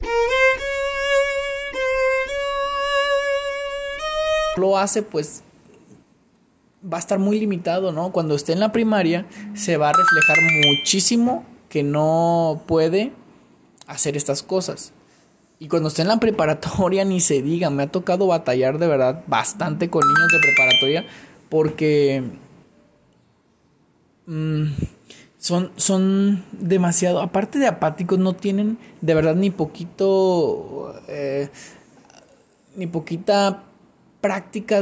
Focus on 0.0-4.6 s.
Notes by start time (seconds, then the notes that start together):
0.04 A#4
0.28 C5
0.58 C#5
1.73 C5
2.27 C#5
3.98 D#5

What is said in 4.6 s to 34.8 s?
lo hace pues va a estar muy limitado, ¿no? Cuando esté en la primaria se va a reflejar muchísimo que no puede hacer estas cosas. Y cuando esté en la preparatoria ni se diga, me ha tocado batallar de verdad bastante con niños de preparatoria porque mm, son, son demasiado, aparte de apáticos, no tienen de verdad ni poquito, eh, ni poquita práctica